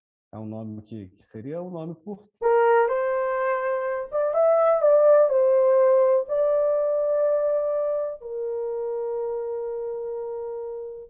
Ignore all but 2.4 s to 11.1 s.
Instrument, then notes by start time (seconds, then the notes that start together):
horn
2.41 A#4
2.88 C5
4.11 D5
4.34 E5
4.81 D5
5.29 C5
6.28 D5
8.21 A#4